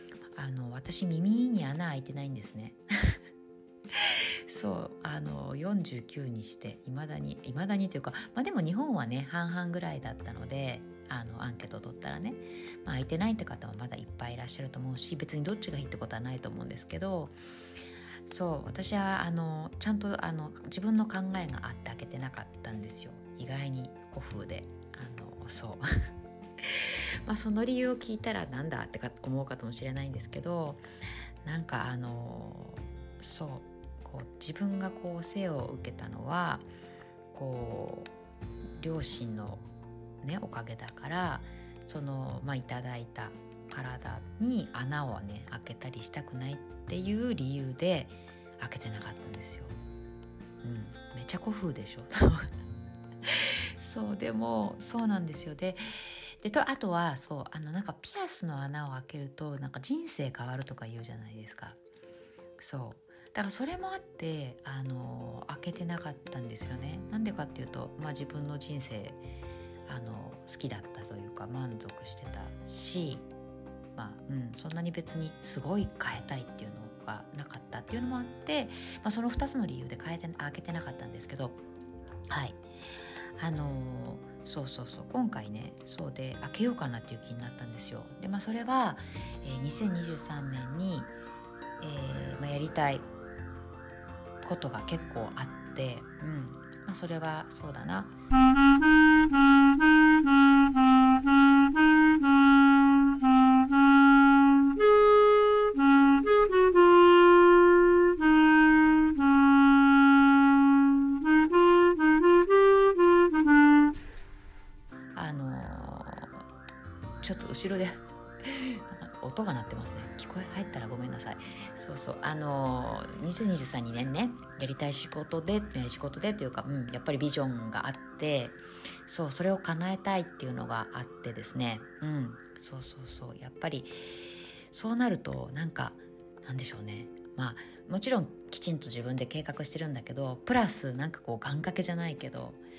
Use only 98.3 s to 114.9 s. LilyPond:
\new Staff \with { instrumentName = "clarinet" } { \time 4/4 \tempo 4 = 123 c'8 cis'8 dis'4 cis'4 dis'4 | cis'4 c'4 cis'4 dis'4 | cis'2 c'4 cis'4~ | cis'4~ cis'16 gis'2 cis'8.~ |
cis'16 gis'8 fis'8 f'2~ f'8.~ | f'16 dis'2 cis'4.~ cis'16~ | cis'2~ cis'8 dis'8 f'4 | dis'8 f'8 g'4 f'8. dis'16 d'4 | }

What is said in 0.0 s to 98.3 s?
あの私耳に穴開いてないんですね。そうあの49にしていまだにいまだにというか、まあ、でも日本はね半々ぐらいだったので あのアンケート取ったらね、まあ、空いてないって方はまだいっぱいいらっしゃると思うし別にどっちがいいってことはないと思うんですけどそう私はあのちゃんとあの自分の考えがあって開けてなかったんですよ。意外に古風で。あのそう。まあその理由を聞いたらなんだってか思うかもしれないんですけどなんかあのそうこう自分がこう生を受けたのはこう両親のねおかげだからそのまあいただいた体に穴をね開けたりしたくないっていう理由で開けてなかったんですよ。うん、めちゃ古風でしょ。そうでもそうなんですよ。ででとあとはそうあのなんかピアスの穴を開けるとなんか人生変わるとか言うじゃないですか。そう。だからそれもあってあの開けてなかったんですよね。なんでかっていうと、まあ、自分の人生あの好きだったというか満足してたしまあうん、そんなに別にすごい変えたいっていうのがなかったっていうのもあって、ま あ、その2つの理由で変えて開けてなかったんですけど はい。あのーそうそうそう。今回ねそうで開けようかなっていう気になったんですよ。でまあそれは、えー、2023年に、えーまあ、やりたいことが結構あって、うん。まあ、それはそうだな。